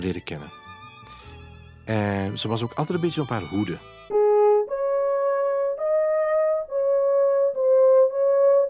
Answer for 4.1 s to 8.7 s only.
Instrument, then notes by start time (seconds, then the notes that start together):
horn
4.10 G#4
4.67 C#5
5.78 D#5
6.68 C#5
7.54 C5
8.10 C#5